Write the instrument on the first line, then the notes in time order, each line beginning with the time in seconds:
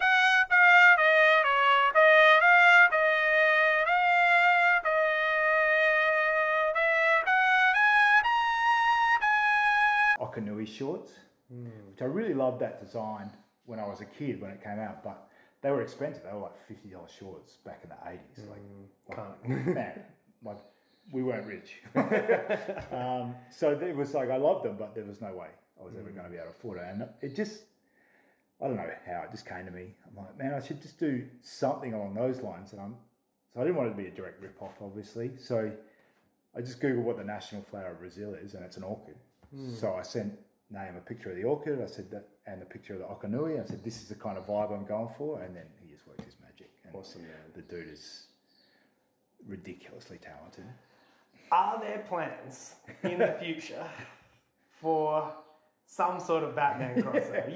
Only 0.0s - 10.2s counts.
trumpet
0.00 F#5
0.49 F5
0.97 D#5
1.43 C#5
1.94 D#5
2.40 F5
2.91 D#5
3.85 F5
4.84 D#5
6.74 E5
7.26 F#5
7.74 G#5
8.23 A#5
9.20 G#5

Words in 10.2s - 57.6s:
Okanui shorts, which I really loved that design when I was a kid when it came out, but they were expensive. They were like fifty dollars shorts back in the '80s. Like, Can't. man, like we weren't rich. um, so it was like I loved them, but there was no way I was ever going to be able to afford it. And it just, I don't know how it just came to me. I'm like, man, I should just do something along those lines. And I'm, so I didn't want it to be a direct rip off, obviously. So I just googled what the national flower of Brazil is, and it's an orchid. Hmm. So I sent Nahum a picture of the orchid. I said that, and a picture of the okanui. I said, this is the kind of vibe I'm going for. And then he just worked his magic. And Awesome, man. The dude is ridiculously talented. Are there plans in the future for some sort of Batman crossover?